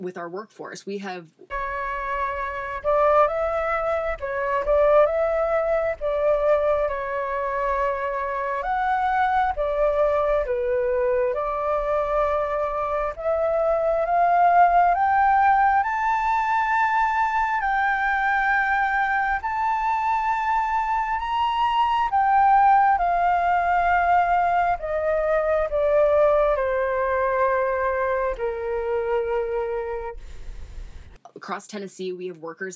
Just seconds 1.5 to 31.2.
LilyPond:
\new Staff \with { instrumentName = "flute" } { \time 4/4 \tempo 4 = 67 cis''4. d''8 e''4 cis''8 d''8 | e''4 d''4 cis''2 | fis''4 d''4 b'4 d''4~ | d''4 e''4 f''4 g''4 |
a''2 g''2 | a''2 ais''4 g''4 | f''2 dis''4 d''4 | c''2 ais'2 | }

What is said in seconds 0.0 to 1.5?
with our workforce. We have